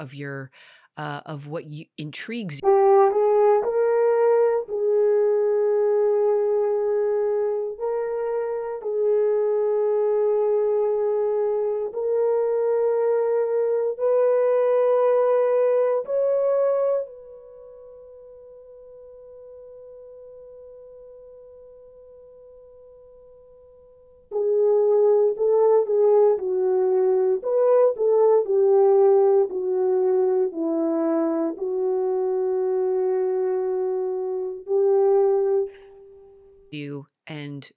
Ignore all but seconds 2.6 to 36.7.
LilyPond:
\new Staff \with { instrumentName = "horn" } { \time 4/4 \tempo 4 = 58 g'8 gis'8 ais'4 gis'2~ | gis'4 ais'4 gis'2~ | gis'4 ais'2 b'4~ | b'4 cis''4 b'2~ |
b'1~ | b'4 gis'4 a'8 gis'8 fis'4 | b'8 a'8 g'4 fis'4 e'4 | fis'2. g'4 | }